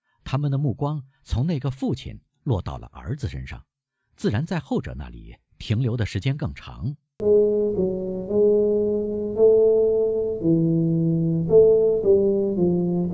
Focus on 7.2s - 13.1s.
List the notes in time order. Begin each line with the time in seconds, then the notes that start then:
7.20 G#3
7.76 F#3
8.29 G#3
9.36 A3
10.40 E3
11.49 A3
12.03 G3
12.56 F3